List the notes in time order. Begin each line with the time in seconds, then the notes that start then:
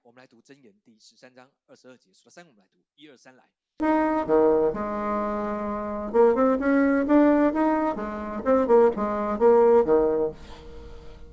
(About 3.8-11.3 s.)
3.80 D#4
4.26 D#3
4.73 G#3
6.12 A#3
6.34 C4
6.59 C#4
7.06 D4
7.53 D#4
7.95 G#3
8.44 C4
8.67 A#3
8.95 G#3
9.38 A#3
9.84 D#3